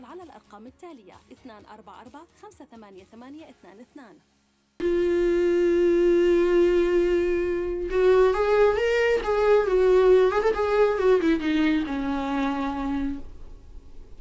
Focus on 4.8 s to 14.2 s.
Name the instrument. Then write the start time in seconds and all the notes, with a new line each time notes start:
viola
4.80 F4
7.90 F#4
8.33 G#4
8.76 A#4
9.23 G#4
9.67 F#4
10.31 G#4
10.42 A4
10.54 G#4
10.98 F#4
11.21 E4
11.39 D#4
11.86 C#4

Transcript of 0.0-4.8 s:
على الأرقام التالية 244 588 22